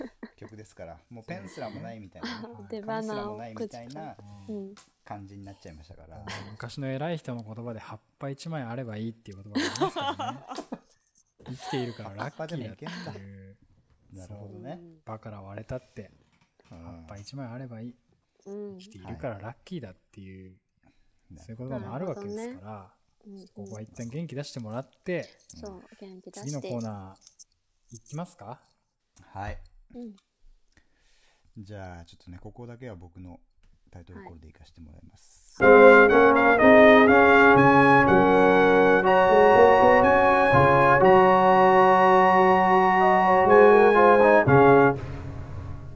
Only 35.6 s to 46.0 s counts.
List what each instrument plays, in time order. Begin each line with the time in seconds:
35.60 tuba G#3, trombone C4, horn C5, trumpet F5
36.08 tuba A#3, trombone C#4, horn A#4, trumpet F#5
36.35 trumpet F5
36.58 tuba C4, trombone D#4, horn G#4, trumpet D#5
37.07 trombone C#4, tuba C#4, trumpet F5
37.54 tuba C#3, trumpet G#5
38.06 tuba F#3, horn A#4, trumpet F#5
39.03 trombone F#4, horn C#5, trumpet A#5
39.29 tuba G#3
39.55 tuba A#3
39.81 tuba B3
40.02 tuba C#4, trumpet G#5
40.52 tuba C#3, trombone F4
40.99 tuba F#3, trombone F#4, trumpet A#5
42.99 horn D#5
43.24 horn C#5
43.45 tuba G#3, horn C5, trumpet G#5
43.71 horn A#4
43.94 trombone F4, horn C5
44.22 trombone D#4
44.46 tuba C#3, trombone C#4, horn G#4, trumpet F5